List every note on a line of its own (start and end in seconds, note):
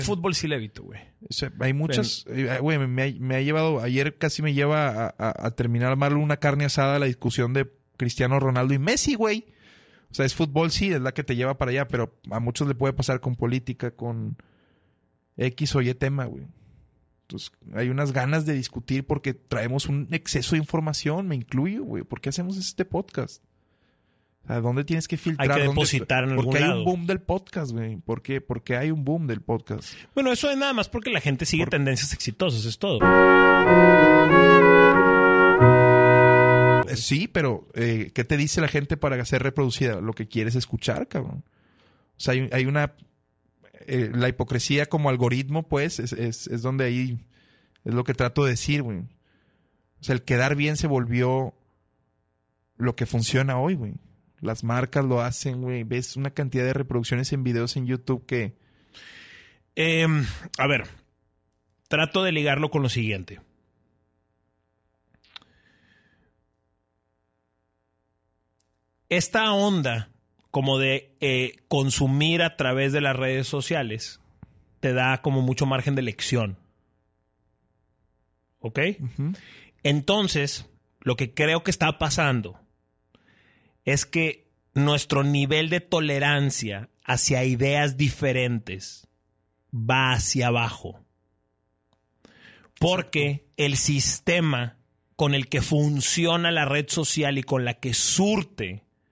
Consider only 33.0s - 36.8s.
33.00 33.66 F#3
33.00 33.64 C#4
33.00 34.29 F#4
33.00 33.65 A#4
33.64 33.97 F3
33.64 34.28 D#4
33.64 34.30 B4
33.97 34.28 D#3
34.28 34.92 F3
34.28 35.57 C#4
34.28 34.94 G#4
34.28 34.60 C#5
34.60 34.92 B4
34.92 35.57 F#3
34.92 36.83 F#4
34.92 35.59 A#4
35.57 36.83 B2
35.57 36.83 D#4
35.57 36.83 B4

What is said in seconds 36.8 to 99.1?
güey. Eh, Sí, pero eh, ¿qué te dice la gente para ser reproducida? Lo que quieres escuchar, cabrón. O sea, hay, hay una... eh, la hipocresía como algoritmo, pues, es, es, es donde ahí... Es lo que trato de decir, güey. O sea, el quedar bien se volvió lo que funciona hoy, güey. Las marcas lo hacen, güey. Ves una cantidad de reproducciones en videos en YouTube que... Eh, a ver, trato de ligarlo con lo siguiente. Esta onda como de eh, consumir a través de las redes sociales te da como mucho margen de elección. ¿Ok? Entonces, lo que creo que está pasando es que nuestro nivel de tolerancia hacia ideas diferentes va hacia abajo. Porque el sistema con el que funciona la red social y con la que surte